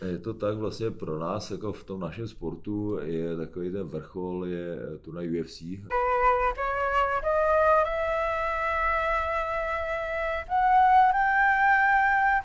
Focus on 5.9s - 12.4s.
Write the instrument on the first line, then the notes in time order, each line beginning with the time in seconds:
flute
5.90 B4
6.56 C#5
7.22 D#5
7.84 E5
10.47 F#5
11.12 G5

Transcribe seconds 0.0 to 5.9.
Je to tak vlastně pro nás, jako v tom našem sportu, je takový ten vrchol, je turnaj UFC,